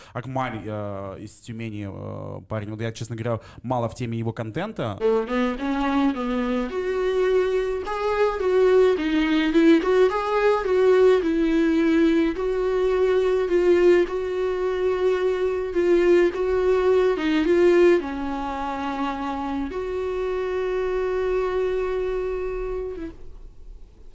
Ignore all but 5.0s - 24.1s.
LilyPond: \new Staff \with { instrumentName = "viola" } { \time 4/4 \tempo 4 = 106 a8 b8 cis'4 b4 fis'4~ | fis'4 gis'4 fis'4 dis'4 | e'8 fis'8 gis'4 fis'4 e'4~ | e'4 fis'2 f'4 |
fis'2. f'4 | fis'4. dis'8 f'4 cis'4~ | cis'2 fis'2~ | fis'2.~ fis'8. e'16 | }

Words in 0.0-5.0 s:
Акмаль э, из Тюмени э, парень, вот я, честно говоря, мало в теме его контента,